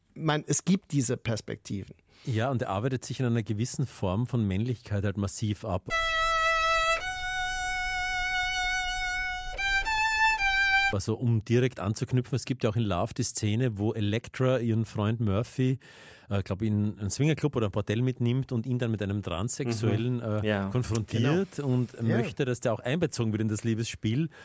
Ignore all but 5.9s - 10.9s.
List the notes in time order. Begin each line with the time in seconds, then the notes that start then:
5.90 E5
7.00 F#5
9.57 G5
9.85 A5
10.38 G5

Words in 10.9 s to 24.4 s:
Also um direkt anzuknüpfen, es gibt ja auch in Love die Szene, wo Elektra ihren Freund Murphy, äh, glaube in einen Swingerclub oder ein Bordell mitnimmt und ihn dann mit einem Transsexuellen mhm. äh, ja. konfrontiert genau. und ja. möchte, dass der auch einbezogen wird in das Liebesspiel.